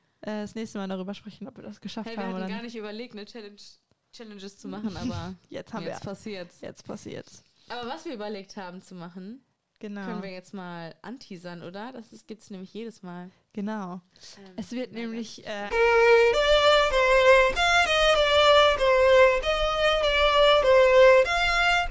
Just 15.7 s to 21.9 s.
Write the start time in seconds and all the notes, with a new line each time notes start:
15.71 A#4
16.33 D5
16.91 C5
17.56 F5
17.86 D#5
18.15 D5
18.78 C5
19.42 D#5
20.02 D5
20.63 C5
21.24 F5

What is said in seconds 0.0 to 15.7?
äh, das nächste Mal darüber sprechen, ob wir das geschafft Hey, wir haben hatten oder gar nicht. überlegt, eine Challenge, Challenges zu machen, aber Jetzt haben jetzt wir passiert's. jetzt passiert. Aber was wir überlegt haben zu machen, Genau. Können wir jetzt mal anteasern, oder? Das gibt es nämlich jedes Mal. Genau. Ähm, Es wird nämlich äh,